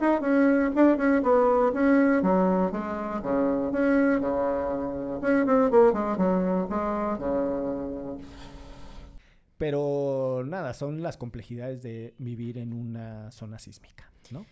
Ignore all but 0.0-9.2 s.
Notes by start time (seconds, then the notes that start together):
0.00 D#4
0.20 C#4
0.75 D4
0.96 C#4
1.22 B3
1.73 C#4
2.22 F#3
2.71 G#3
3.22 C#3
3.71 C#4
4.20 C#3
5.21 C#4
5.46 C4
5.70 A#3
5.92 G#3
6.17 F#3
6.69 G#3
7.18 C#3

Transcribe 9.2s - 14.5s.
Pero nada, son las complejidades de vivir en una zona sísmica, ¿no?